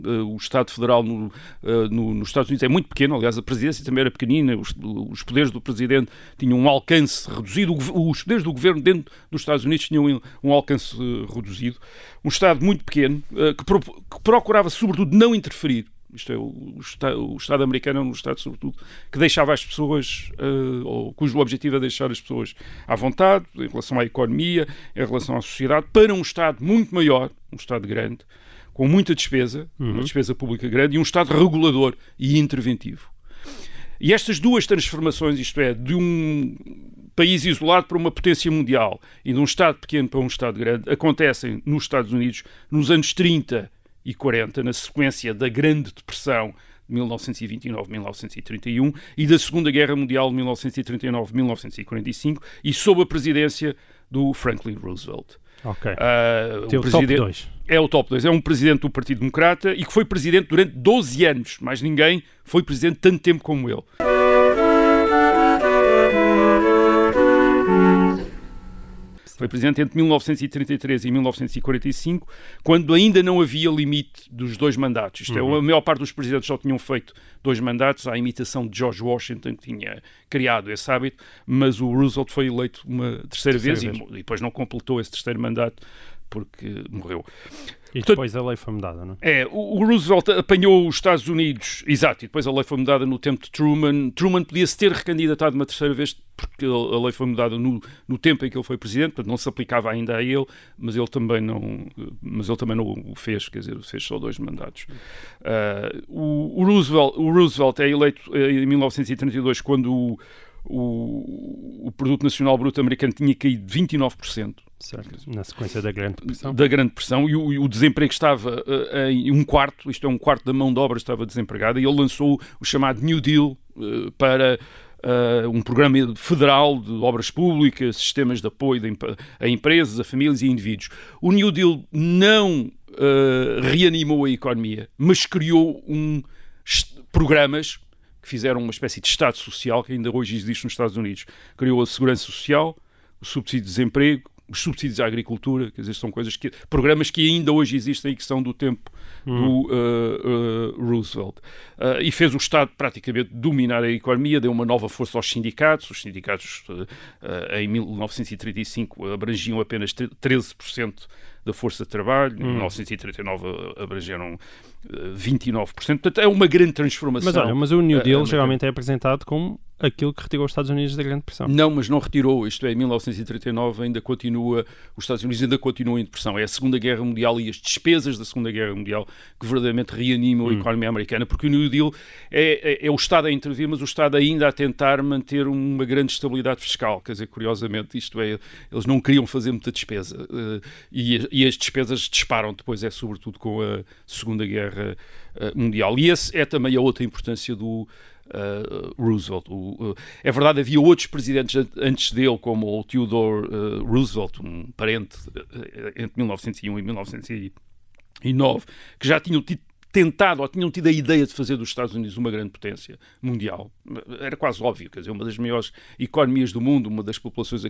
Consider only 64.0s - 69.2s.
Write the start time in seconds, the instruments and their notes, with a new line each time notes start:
64.00 cello B3, clarinet F#4 B4, flute D5
64.54 cello C#4, clarinet E4 A4, flute E5
65.07 clarinet D4, cello D4, flute F#5
65.32 cello C#4, clarinet E4
65.59 cello B3, clarinet F#4 B4, flute D5
65.84 cello A3
66.10 cello G#3, clarinet E4, flute E5
66.35 flute D5
66.61 cello A3, clarinet A4, flute C#5
67.12 cello B3, clarinet D4 F#4, flute B4
67.66 cello F#3, clarinet C#4, flute A4